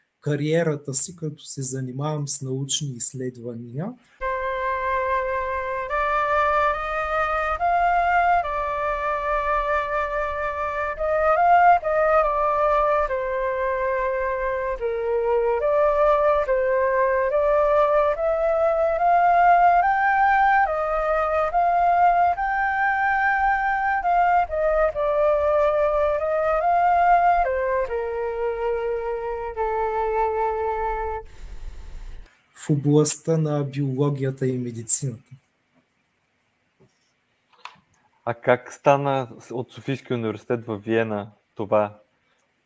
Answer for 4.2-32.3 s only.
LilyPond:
\new Staff \with { instrumentName = "flute" } { \time 4/4 \tempo 4 = 71 c''2 d''4 dis''4 | f''4 d''2. | dis''8 f''8 dis''8 d''4 c''4.~ | c''8 ais'4 d''4 c''4 d''8~ |
d''8 e''4 f''4 g''4 dis''8~ | dis''8 f''4 g''2 f''8 | dis''8 d''4. dis''8 f''4 c''8 | ais'2 a'2 | }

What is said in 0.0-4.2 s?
кариерата си, като се занимавам с научни изследвания